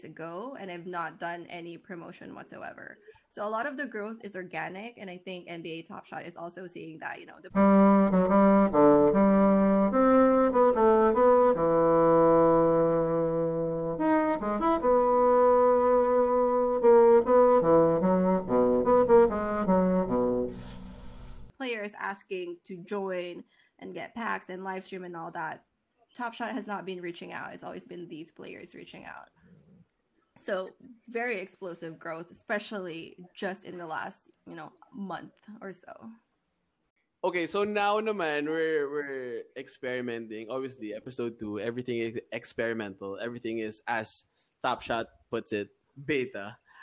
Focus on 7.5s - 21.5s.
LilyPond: \new Staff \with { instrumentName = "bassoon" } { \time 4/4 \tempo 4 = 148 g4. fis8 g4 d4 | g2 c'4. b8 | a4 b4 e2~ | e1 |
dis'4 gis8 e'8 b2~ | b2. ais4 | b4 e4 fis4 b,4 | b8 ais8 gis4 fis4 b,4 | }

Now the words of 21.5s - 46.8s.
players asking to join and get packs and live stream and all that. Top Shot has not been reaching out. It's always been these players reaching out. So very explosive growth, especially just in the last, you know, month or so. Okay, so now naman we're we're experimenting. Obviously, episode two, everything is experimental. Everything is as Top Shot puts it, beta.